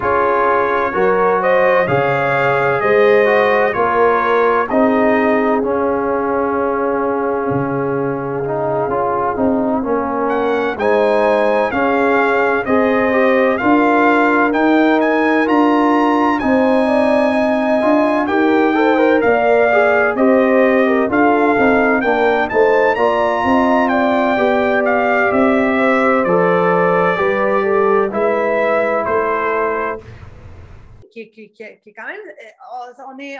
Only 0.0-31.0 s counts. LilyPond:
<<
  \new Staff \with { instrumentName = "trumpet" } { \time 4/4 \tempo 4 = 64 cis''4. dis''8 f''4 dis''4 | cis''4 dis''4 f''2~ | f''2. fis''8 gis''8~ | gis''8 f''4 dis''4 f''4 g''8 |
gis''8 ais''4 gis''2 g''8~ | g''8 f''4 dis''4 f''4 g''8 | a''8 ais''4 g''4 f''8 e''4 | d''2 e''4 c''4 | }
  \new Staff \with { instrumentName = "horn" } { \time 4/4 gis'4 ais'8 c''8 cis''4 c''4 | ais'4 gis'2.~ | gis'2~ gis'8 ais'4 c''8~ | c''8 gis'4 c''4 ais'4.~ |
ais'4. c''8 d''8 dis''4 ais'8 | c''8 d''4 c''8. ais'16 a'4 ais'8 | c''8 d''8 dis''8 d''2 c''8~ | c''4 b'8 a'8 b'4 a'4 | }
  \new Staff \with { instrumentName = "trombone" } { \time 4/4 f'4 fis'4 gis'4. fis'8 | f'4 dis'4 cis'2~ | cis'4 dis'8 f'8 dis'8 cis'4 dis'8~ | dis'8 cis'4 gis'8 g'8 f'4 dis'8~ |
dis'8 f'4 dis'4. f'8 g'8 | a'16 ais'8. gis'8 g'4 f'8 dis'8 d'8 | dis'8 f'4. g'2 | a'4 g'4 e'2 | }
  \new Staff \with { instrumentName = "tuba" } { \time 4/4 cis'4 fis4 cis4 gis4 | ais4 c'4 cis'2 | cis4. cis'8 c'8 ais4 gis8~ | gis8 cis'4 c'4 d'4 dis'8~ |
dis'8 d'4 c'4. d'8 dis'8~ | dis'8 ais4 c'4 d'8 c'8 ais8 | a8 ais8 c'4 b4 c'4 | f4 g4 gis4 a4 | }
>>